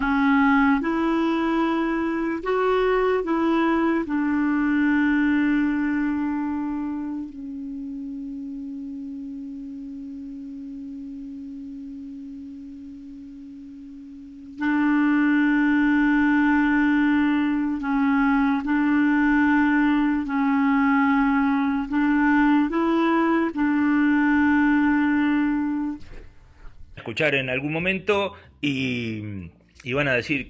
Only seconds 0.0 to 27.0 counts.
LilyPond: \new Staff \with { instrumentName = "clarinet" } { \time 4/4 \tempo 4 = 74 cis'4 e'2 fis'4 | e'4 d'2.~ | d'4 cis'2.~ | cis'1~ |
cis'2 d'2~ | d'2 cis'4 d'4~ | d'4 cis'2 d'4 | e'4 d'2. | }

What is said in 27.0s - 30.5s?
escuchar en algún momento y, y van a decir